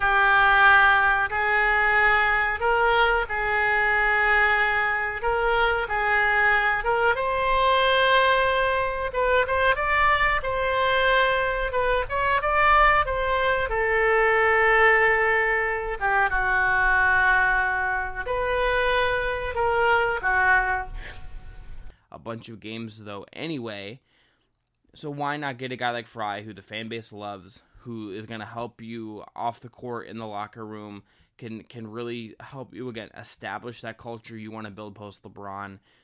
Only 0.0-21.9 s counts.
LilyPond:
\new Staff \with { instrumentName = "oboe" } { \time 4/4 \tempo 4 = 92 g'2 gis'2 | ais'4 gis'2. | ais'4 gis'4. ais'8 c''4~ | c''2 b'8 c''8 d''4 |
c''2 b'8 cis''8 d''4 | c''4 a'2.~ | a'8 g'8 fis'2. | b'2 ais'4 fis'4 | }